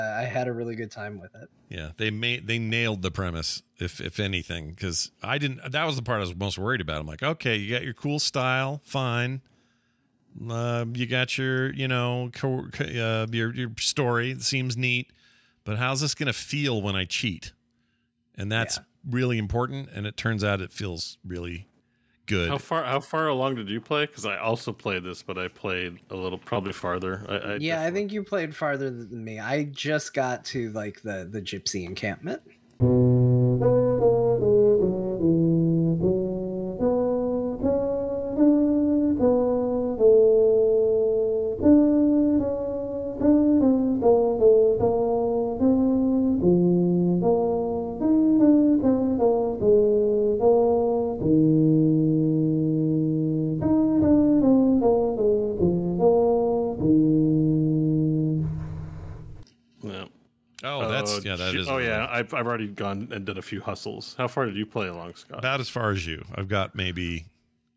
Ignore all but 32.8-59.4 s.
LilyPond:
\new Staff \with { instrumentName = "tuba" } { \time 4/4 \tempo 4 = 75 b,4 b8 ais8 gis8 fis8 e4 | fis4 b4 cis'4 d'4 | b4 a2 d'4 | cis'4 d'8 c'8 ais8 a8 ais4 |
c'4 f4 ais4 dis'8 d'8 | c'8 ais8 gis4 ais4 dis4~ | dis2 dis'8 d'8 c'8 ais8 | gis8 f8 ais4 dis2 | }